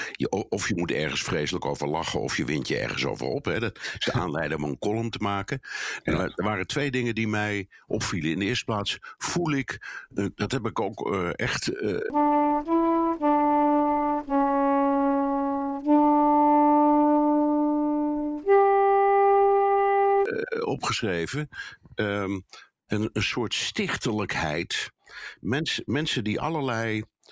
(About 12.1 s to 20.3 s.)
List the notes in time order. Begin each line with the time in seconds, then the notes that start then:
12.10 D4
12.63 E4
13.17 D4
14.24 C#4
15.81 D4
18.43 G4